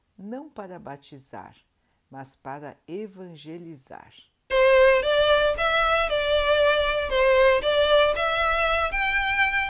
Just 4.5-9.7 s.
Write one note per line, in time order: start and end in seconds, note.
4.50 5.02 C5
5.02 5.54 D5
5.57 6.09 E5
6.09 7.09 D5
7.09 7.61 C5
7.62 8.14 D5
8.15 8.91 E5
8.91 9.69 G5